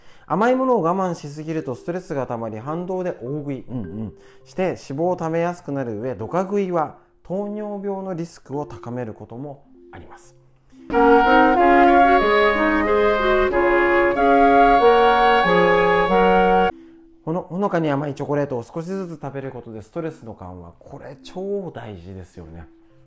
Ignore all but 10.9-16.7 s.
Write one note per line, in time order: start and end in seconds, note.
10.90 11.24 A#3
10.90 11.22 C#4
10.90 11.56 A#4
10.90 11.55 F#5
11.24 11.56 C4
11.24 11.53 D#4
11.53 12.21 C#4
11.53 12.01 F4
11.53 12.18 F5
11.59 11.86 G#4
11.86 12.83 C#5
12.03 12.20 F#4
12.18 13.49 G#3
12.18 12.52 G#4
12.18 13.47 D#5
12.54 12.84 D#4
12.84 13.16 G#4
12.84 13.50 C5
13.19 13.51 F#4
13.49 14.13 C#3
13.49 14.15 F4
13.49 14.15 G#4
13.49 14.16 C#5
14.14 14.79 C#4
14.14 14.79 G#4
14.14 16.70 C#5
14.14 14.79 F5
14.79 15.43 A#3
14.79 15.44 A#4
14.79 15.42 F#5
15.42 16.08 F3
15.42 16.08 G#4
15.42 16.07 G#5
16.08 16.70 F#3
16.08 16.70 A#4
16.08 16.70 F#5